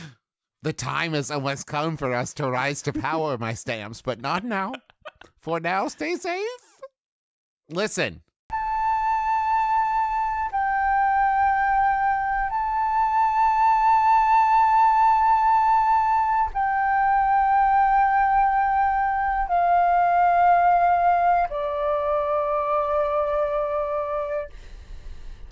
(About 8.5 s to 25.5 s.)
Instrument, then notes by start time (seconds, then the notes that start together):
flute
8.50 A5
10.51 G5
12.50 A5
16.53 G5
19.47 F5
21.49 D5